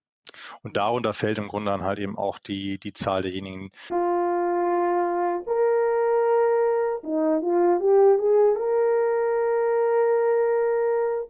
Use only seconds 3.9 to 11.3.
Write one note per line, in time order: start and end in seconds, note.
3.90 5.44 F4
5.47 7.02 A#4
7.03 7.41 D#4
7.41 7.80 F4
7.80 8.18 G4
8.18 8.55 G#4
8.55 11.28 A#4